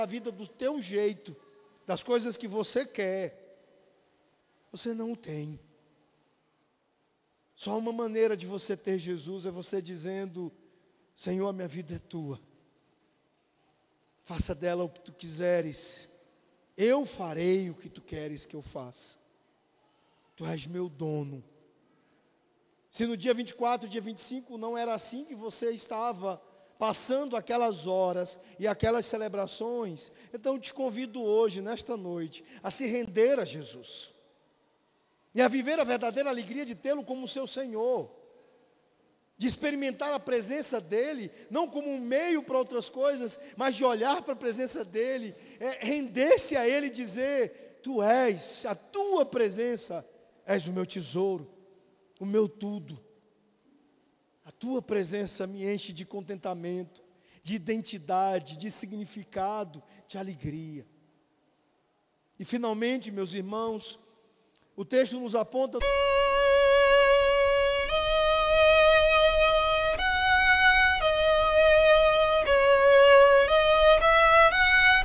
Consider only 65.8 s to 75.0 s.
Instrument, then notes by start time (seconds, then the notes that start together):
violin
65.81 C#5
67.88 D#5
69.97 F#5
71.00 D#5
72.46 C#5
73.47 D#5
74.00 E5
74.51 F#5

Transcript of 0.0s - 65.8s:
a vida do teu jeito, das coisas que você quer, você não tem. Só uma maneira de você ter Jesus é você dizendo: Senhor, minha vida é tua. Faça dela o que tu quiseres. Eu farei o que tu queres que eu faça. Tu és meu dono. Se no dia 24, dia 25 não era assim que você estava passando aquelas horas e aquelas celebrações, então te convido hoje, nesta noite, a se render a Jesus e a viver a verdadeira alegria de tê-lo como seu Senhor, de experimentar a presença dEle, não como um meio para outras coisas, mas de olhar para a presença dEle, é, render-se a Ele e dizer: Tu és, a tua presença, és o meu tesouro, o meu tudo. A tua presença me enche de contentamento, de identidade, de significado, de alegria. E finalmente, meus irmãos, o texto nos aponta